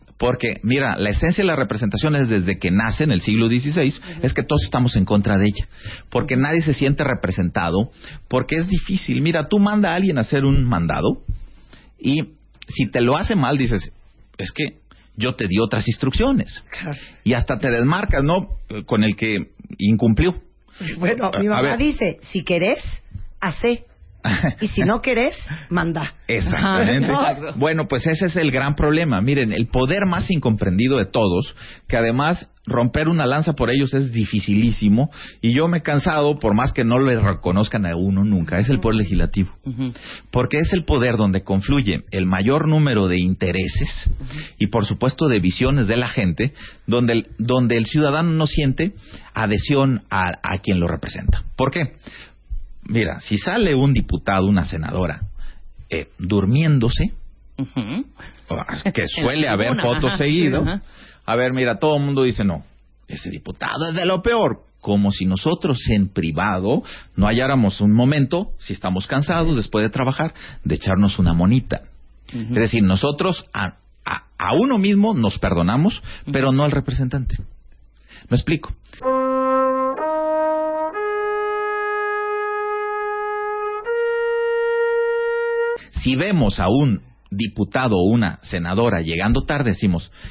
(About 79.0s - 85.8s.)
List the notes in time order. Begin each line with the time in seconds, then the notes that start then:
79.01 C4
79.97 D#4
80.93 G#4
83.85 A#4